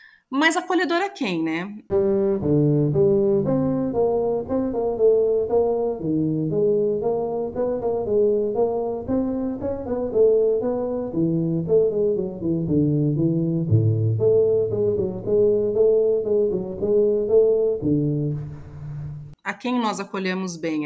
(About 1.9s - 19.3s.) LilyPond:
\new Staff \with { instrumentName = "tuba" } { \time 4/4 \tempo 4 = 117 g4 d4 g4 c'4 | ais4 c'8 ais8 a4 ais4 | dis4 gis4 ais4 b8 ais8 | gis4 ais4 c'4 cis'8 b8 |
a4 b4 e4 a8 gis8 | fis8 e8 d4 e4 a,4 | a4 gis8 fis8 gis4 a4 | gis8 fis8 gis4 a4 d4 | }